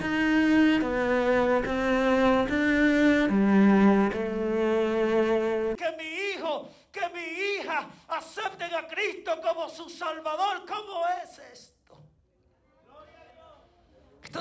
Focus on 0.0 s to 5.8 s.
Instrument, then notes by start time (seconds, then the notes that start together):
cello
0.00 D#4
0.81 B3
1.65 C4
2.48 D4
3.29 G3
4.12 A3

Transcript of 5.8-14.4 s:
que mi hijo, que mi hija acepten a Cristo como su Salvador? ¿Cómo es esto? Esto